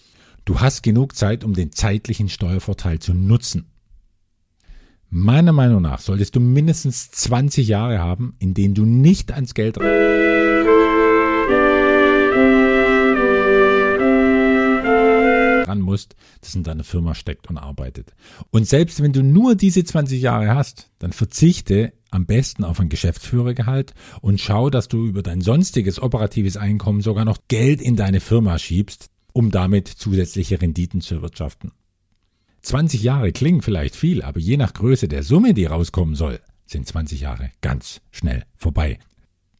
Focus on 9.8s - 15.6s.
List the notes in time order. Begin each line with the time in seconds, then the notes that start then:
9.80 G#3 E4 B4 E5
10.62 A3 A4 C5
11.46 B3 D4 G4 D5
12.31 C4 E5
13.12 G3 B3 D5
13.98 C4 E5
14.82 A3 A4 F5
15.22 B4